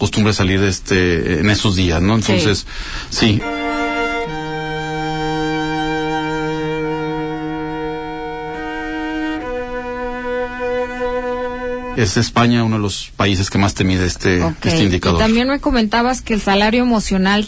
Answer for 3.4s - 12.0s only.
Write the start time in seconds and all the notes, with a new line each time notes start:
3.40 A#3 D4 A#4 F5
4.26 D#3 D#4 G5
6.82 F#5
8.54 D#4
9.40 B3 B4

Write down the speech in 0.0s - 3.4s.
costumbre de salir este, en esos días ¿no? Entonces, sí,